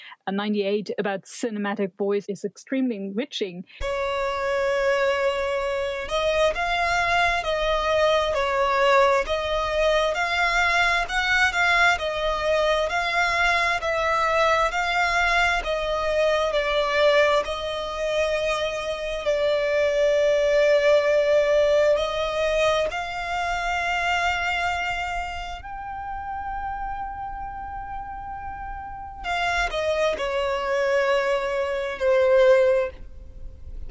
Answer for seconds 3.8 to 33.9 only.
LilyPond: \new Staff \with { instrumentName = "violin" } { \time 4/4 \tempo 4 = 66 cis''2~ cis''8 dis''8 f''4 | dis''4 cis''4 dis''4 f''4 | fis''8 f''8 dis''4 f''4 e''4 | f''4 dis''4 d''4 dis''4~ |
dis''4 d''2. | dis''4 f''2. | g''1 | f''8 dis''8 cis''2 c''4 | }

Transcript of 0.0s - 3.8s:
98 about cinematic voice is extremely enriching.